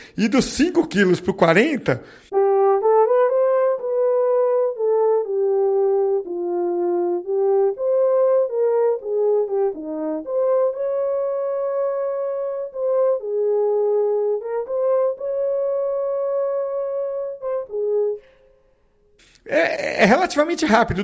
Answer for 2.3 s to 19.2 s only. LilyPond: \new Staff \with { instrumentName = "horn" } { \time 4/4 \tempo 4 = 121 g'4 a'8 b'8 c''4 b'4~ | b'4 a'4 g'2 | f'2 g'4 c''4~ | c''8 ais'4 gis'4 g'8 dis'4 |
c''4 cis''2.~ | cis''4 c''4 gis'2~ | gis'8 ais'8 c''4 cis''2~ | cis''2~ cis''8 c''8 gis'4 | }